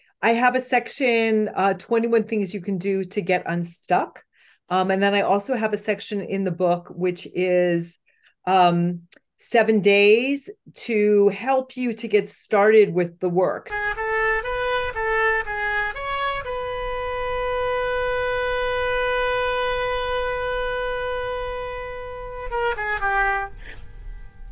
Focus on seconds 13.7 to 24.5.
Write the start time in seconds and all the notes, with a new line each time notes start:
13.70 G#4
13.96 A4
14.43 B4
14.94 A4
15.45 G#4
15.94 C#5
16.44 B4
22.50 A#4
22.76 G#4
23.00 G4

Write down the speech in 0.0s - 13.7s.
I have a section, uh, 21 things you can do to get unstuck. Um, and then I also have a section in the book which is um, seven days to help you to get started with the work.